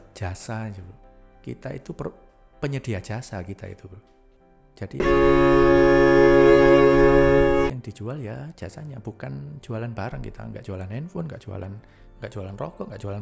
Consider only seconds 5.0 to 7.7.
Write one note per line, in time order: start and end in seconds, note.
5.00 7.70 C#3
5.00 7.70 F4
5.00 7.70 G#4
5.00 7.70 C#5